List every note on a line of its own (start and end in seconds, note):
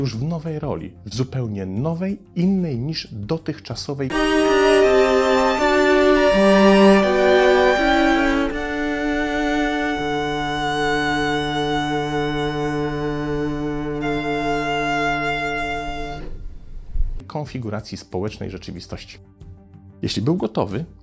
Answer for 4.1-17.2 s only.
4.10 4.47 D#4
4.10 5.57 G4
4.10 5.59 D#5
4.10 4.83 A#5
4.47 4.83 D4
4.83 5.56 C4
4.83 6.11 A5
5.57 6.31 D4
5.57 6.31 F#4
5.57 8.13 D5
6.15 7.02 A#5
6.33 7.03 G3
6.33 7.03 G4
7.02 7.76 B3
7.02 7.76 F#4
7.02 8.48 G5
7.76 8.50 C#4
7.76 8.51 E4
8.13 16.18 A4
8.50 9.97 D4
8.50 16.19 D4
8.50 14.00 F#5
9.98 16.20 D3
14.00 16.20 F5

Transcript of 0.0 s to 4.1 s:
już w nowej roli, w zupełnie nowej, innej niż dotychczasowej